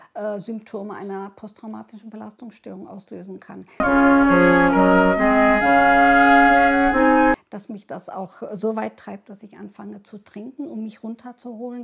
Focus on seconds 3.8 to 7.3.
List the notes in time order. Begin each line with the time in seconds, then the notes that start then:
3.80 C#3 C#4 F4 C#5
4.27 F3 G#4
4.71 F#3 A#4 D#5
5.15 G#3 C4 G#4
5.60 C#3 C#4 F5
6.47 C#4
6.70 F#5
6.91 C4 D#4 G#5